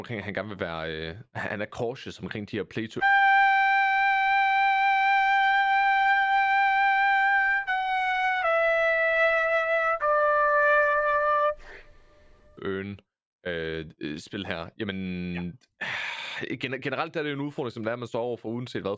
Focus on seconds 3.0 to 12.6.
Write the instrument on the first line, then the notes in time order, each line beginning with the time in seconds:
trumpet
3.00 G5
7.66 F#5
8.43 E5
10.01 D5